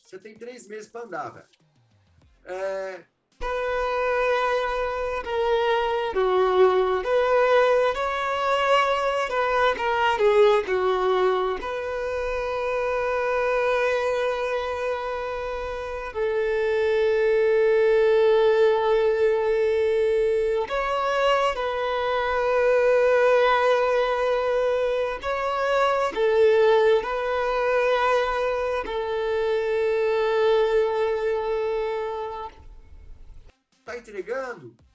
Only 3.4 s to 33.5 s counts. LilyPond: \new Staff \with { instrumentName = "violin" } { \time 4/4 \tempo 4 = 66 b'2 ais'4 fis'4 | b'4 cis''4. b'8 ais'8 gis'8 | fis'4 b'2.~ | b'2 a'2~ |
a'2. cis''4 | b'1 | cis''4 a'4 b'2 | a'1 | }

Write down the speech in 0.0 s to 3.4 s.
Você tem três meses para andar, velho. É,